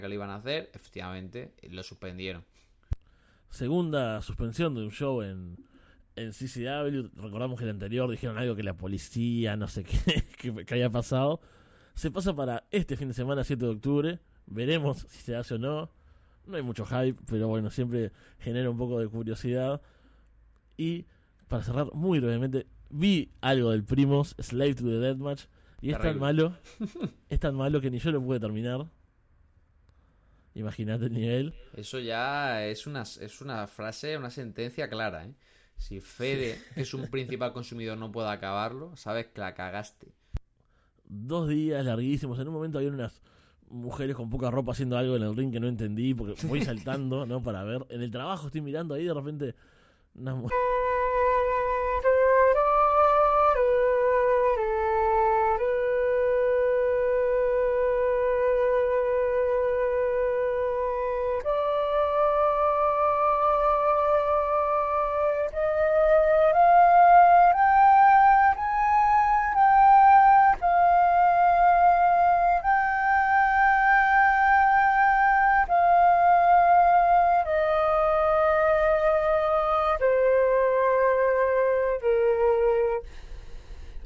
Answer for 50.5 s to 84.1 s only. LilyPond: \new Staff \with { instrumentName = "flute" } { \time 4/4 \tempo 4 = 59 b'4. c''8 d''4 b'4 | a'4 b'2.~ | b'2~ b'8. d''4~ d''16~ | d''2~ d''8. dis''4 f''16~ |
f''8. g''4 gis''4 g''4 f''16~ | f''4.~ f''16 g''2~ g''16~ | g''8. f''4.~ f''16 dis''4.~ | dis''4 c''2 ais'4 | }